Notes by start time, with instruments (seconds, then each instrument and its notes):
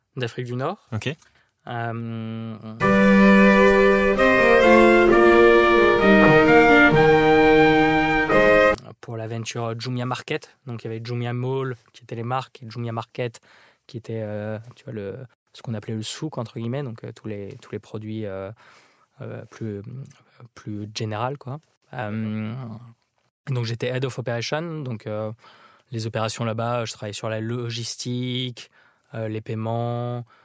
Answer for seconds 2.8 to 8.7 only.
2.80 double bass G3, viola G4, violin B4, trumpet D5
4.15 double bass C4, violin C5, trumpet D#5
4.39 double bass A#3
4.61 double bass A3, viola F4, trumpet F5
5.11 double bass A#3, violin A#4, trumpet D5
5.76 double bass G#3
5.99 double bass G3, viola D#4, trumpet D#5
6.26 double bass D#3
6.46 double bass A#3, trumpet F5
6.69 viola D4
6.92 double bass D#3, viola D#4, trumpet G5
8.28 double bass G#3, violin C5, trumpet D#5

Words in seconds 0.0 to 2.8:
d'Afrique du Nord. Ok. Euh,